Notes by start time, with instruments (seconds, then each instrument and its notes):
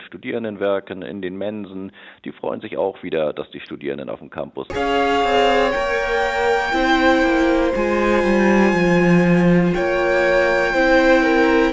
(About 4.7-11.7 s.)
4.70 cello C#4, viola G#4, violin C#5 F5
5.24 cello C4
5.71 cello A#3, viola A#4, violin G5
6.72 cello C4, viola E4, violin C5
7.22 cello A#3
7.74 cello G#3, viola F4, violin G#5
8.23 cello G3
8.73 cello F3
9.74 cello A#3, violin C#5 G5
10.73 cello C4, viola E4, violin C5
11.23 violin A#4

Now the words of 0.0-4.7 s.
Studierendenwerken, in den Mensen. Die freuen sich auch wieder, dass die Studierenden auf dem Campus